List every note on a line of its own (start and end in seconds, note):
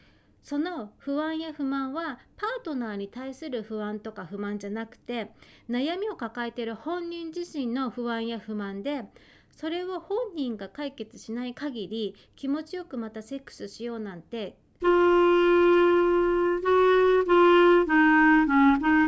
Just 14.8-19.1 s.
14.81 16.62 F4
16.62 17.23 F#4
17.25 17.86 F4
17.86 18.46 D#4
18.46 18.76 C#4
18.80 19.08 D#4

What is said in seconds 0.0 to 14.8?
その不安や不満はパートナーに対する不安とか不満じゃなくて悩みを抱えている本人自身の不安や不満でそれを本人が解決しない限り気持ちよくまたセックスしようなんて